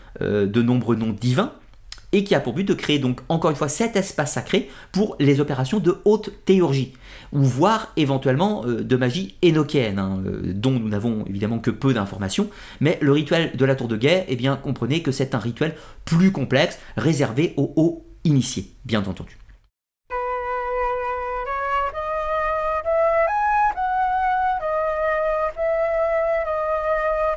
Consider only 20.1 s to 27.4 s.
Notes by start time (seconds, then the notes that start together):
20.10 B4
21.45 C#5
21.92 D#5
22.84 E5
23.27 G#5
23.74 F#5
24.60 D#5
25.55 E5
26.44 D#5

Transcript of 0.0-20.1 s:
de nombreux noms divins et qui a pour but de créer donc encore une fois cet espace sacré pour les opérations de haute théurgie, ou voire éventuellement euh, de magie énochéenne, hein, euh, dont nous n'avons évidemment que peu d'informations, mais le rituel de la tour de guet, eh bien comprenez que c'est un rituel plus complexe, réservé aux hauts initiés, bien entendu.